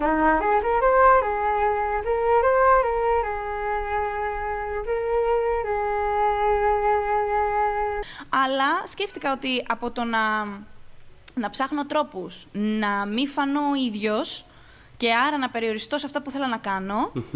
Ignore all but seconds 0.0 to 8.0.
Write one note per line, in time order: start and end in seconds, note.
0.00 0.40 D#4
0.40 0.60 G#4
0.62 0.81 A#4
0.81 1.21 C5
1.21 2.02 G#4
2.04 2.42 A#4
2.42 2.82 C5
2.83 3.23 A#4
3.23 4.84 G#4
4.85 5.64 A#4
5.64 8.03 G#4